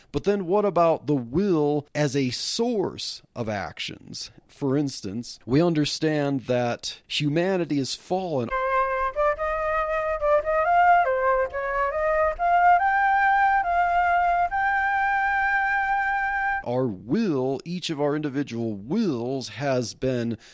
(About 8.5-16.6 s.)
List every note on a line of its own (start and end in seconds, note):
8.50 9.13 C5
9.15 9.36 D5
9.36 10.20 D#5
10.20 10.41 D5
10.43 10.64 D#5
10.64 11.04 F5
11.04 11.47 C5
11.52 11.91 C#5
11.91 12.34 D#5
12.38 12.78 F5
12.78 13.63 G5
13.63 14.48 F5
14.50 16.63 G5